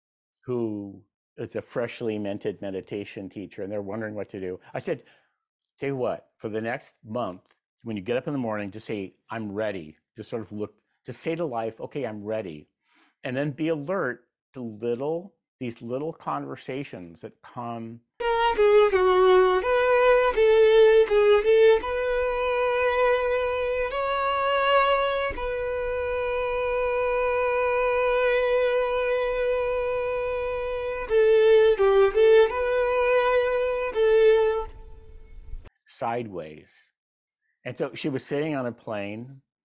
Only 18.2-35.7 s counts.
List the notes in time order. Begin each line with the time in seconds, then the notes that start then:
18.20 A#4
18.56 G#4
18.92 F#4
19.62 B4
20.35 A4
21.08 G#4
21.44 A4
21.81 B4
23.90 C#5
25.36 B4
31.08 A4
31.77 G4
32.14 A4
32.50 B4
33.94 A4